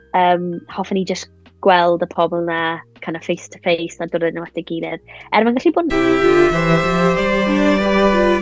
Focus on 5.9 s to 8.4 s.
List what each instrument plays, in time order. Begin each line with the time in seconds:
5.90 cello C3, viola E4, violin G4 E5
6.21 cello D3, viola F4
6.51 cello E3, viola G4, violin C5
6.84 cello F3
7.16 cello G3, violin D5
7.47 viola D4
7.78 viola G4, violin B4
8.12 viola F4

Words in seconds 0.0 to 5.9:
um, hoffwn ni just gweld y pobl na kind of face to face na dod yn at y gilydd. Er mae'n gallu bod